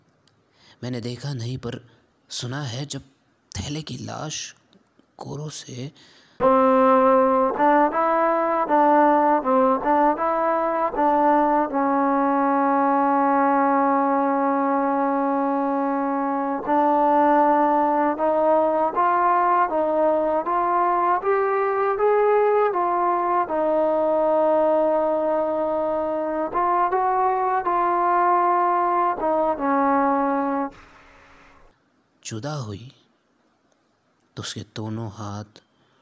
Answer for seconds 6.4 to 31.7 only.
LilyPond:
\new Staff \with { instrumentName = "trombone" } { \time 4/4 \tempo 4 = 79 c'4. d'8 e'4 d'4 | c'8 d'8 e'4 d'4 cis'4~ | cis'1~ | cis'4. d'2 dis'8~ |
dis'8 f'4 dis'4 f'4 g'8~ | g'8 gis'4 f'4 dis'4.~ | dis'2~ dis'8 f'8 fis'4 | f'2 dis'8 cis'4. | }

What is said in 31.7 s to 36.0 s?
جدا ہوئی تو اس کے دونوں ہاتھ